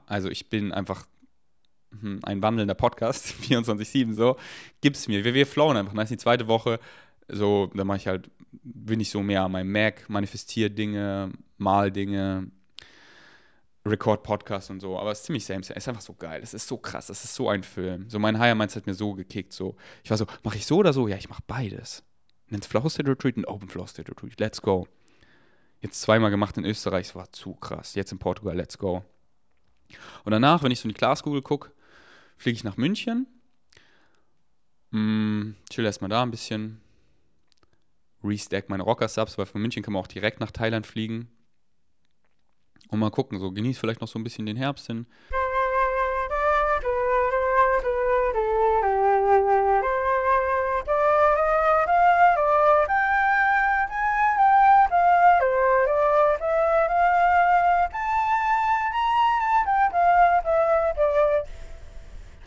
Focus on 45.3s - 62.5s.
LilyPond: \new Staff \with { instrumentName = "flute" } { \time 4/4 \tempo 4 = 119 c''2 d''4 b'4 | c''4 b'4 a'4 g'4~ | g'4 c''2 d''4 | dis''4 f''4 d''4 g''4~ |
g''4 gis''4 g''4 f''4 | c''4 d''4 e''4 f''4~ | f''4 a''2 ais''4 | a''8 g''8 f''4 e''4 d''4 | }